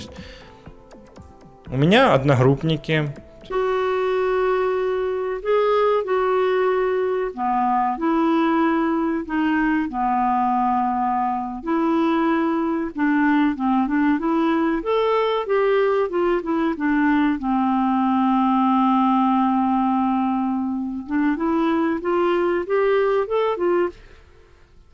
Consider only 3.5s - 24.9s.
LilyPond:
\new Staff \with { instrumentName = "clarinet" } { \time 4/4 \tempo 4 = 94 fis'2. gis'4 | fis'2 b4 e'4~ | e'4 dis'4 b2~ | b8. e'2 d'4 c'16~ |
c'16 d'8 e'4 a'4 g'4 f'16~ | f'16 e'8 d'4 c'2~ c'16~ | c'2.~ c'8 d'8 | e'4 f'4 g'4 a'8 f'8 | }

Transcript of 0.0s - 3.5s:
есть у меня одногруппники,